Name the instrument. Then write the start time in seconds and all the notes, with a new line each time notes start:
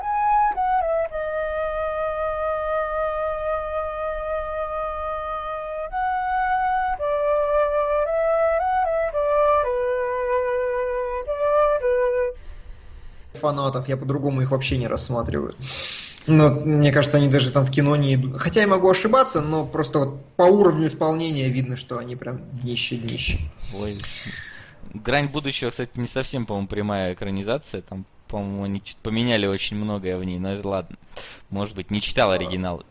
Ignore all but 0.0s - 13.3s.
flute
0.00 G#5
0.54 F#5
0.81 E5
1.10 D#5
5.89 F#5
6.98 D5
8.05 E5
8.59 F#5
8.84 E5
9.13 D5
9.63 B4
11.26 D5
11.80 B4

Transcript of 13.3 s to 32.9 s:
фанатов. Я по-другому их вообще не рассматриваю. Но мне кажется, они даже там в кино не идут. Хотя я могу ошибаться, но просто вот по уровню исполнения видно, что они прям днище-днище. Ой. Грань будущего, кстати, не совсем, по-моему, прямая экранизация. Там, по-моему, они поменяли очень многое в ней. Но это ладно. Может быть, не читал оригинал.